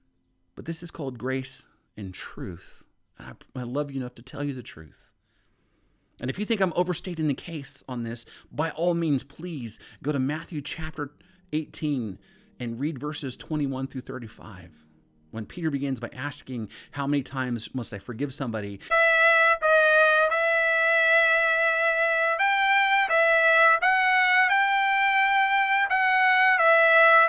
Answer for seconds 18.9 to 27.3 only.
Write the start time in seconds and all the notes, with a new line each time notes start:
18.90 E5
19.61 D#5
20.30 E5
22.39 G5
23.09 E5
23.81 F#5
24.49 G5
25.89 F#5
26.58 E5